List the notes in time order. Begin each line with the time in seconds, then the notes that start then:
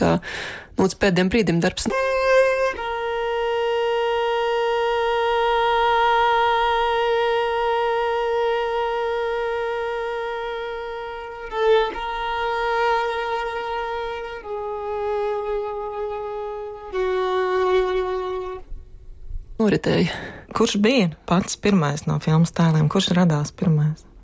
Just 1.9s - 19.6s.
1.90 C5
2.76 A#4
11.49 A4
11.94 A#4
14.42 G#4
16.92 F#4